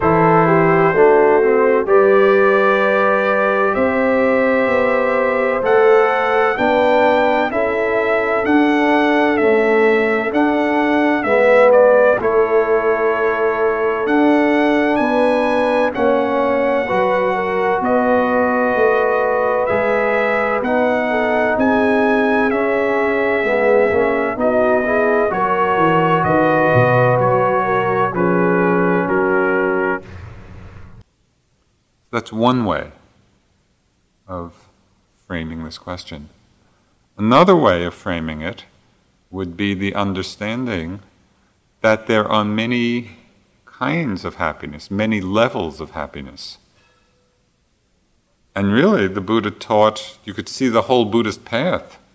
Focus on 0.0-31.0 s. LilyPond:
<<
  \new Staff \with { instrumentName = "trumpet" } { \time 4/4 \tempo 4 = 64 c''2 d''2 | e''2 fis''4 g''4 | e''4 fis''4 e''4 fis''4 | e''8 d''8 cis''2 fis''4 |
gis''4 fis''2 dis''4~ | dis''4 e''4 fis''4 gis''4 | e''2 dis''4 cis''4 | dis''4 cis''4 b'4 ais'4 | }
  \new Staff \with { instrumentName = "horn" } { \time 4/4 a'8 g'8 fis'4 b'2 | c''2. b'4 | a'1 | b'4 a'2. |
b'4 cis''4 b'8 ais'8 b'4~ | b'2~ b'8 a'8 gis'4~ | gis'2 fis'8 gis'8 ais'4 | b'4. ais'8 gis'4 fis'4 | }
  \new Staff \with { instrumentName = "trombone" } { \time 4/4 e'4 d'8 c'8 g'2~ | g'2 a'4 d'4 | e'4 d'4 a4 d'4 | b4 e'2 d'4~ |
d'4 cis'4 fis'2~ | fis'4 gis'4 dis'2 | cis'4 b8 cis'8 dis'8 e'8 fis'4~ | fis'2 cis'2 | }
  \new Staff \with { instrumentName = "tuba" } { \time 4/4 e4 a4 g2 | c'4 b4 a4 b4 | cis'4 d'4 cis'4 d'4 | gis4 a2 d'4 |
b4 ais4 fis4 b4 | a4 gis4 b4 c'4 | cis'4 gis8 ais8 b4 fis8 e8 | dis8 b,8 fis4 f4 fis4 | }
>>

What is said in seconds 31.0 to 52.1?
That's one way of framing this question. Another way of framing it would be the understanding that there are many kinds of happiness, many levels of happiness. And really, the Buddha taught you could see the whole Buddhist path